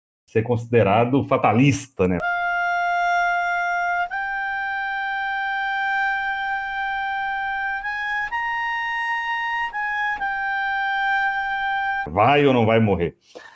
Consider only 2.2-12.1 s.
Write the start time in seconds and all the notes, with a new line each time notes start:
2.20 F5
4.09 G5
7.82 G#5
8.30 A#5
9.71 G#5
10.19 G5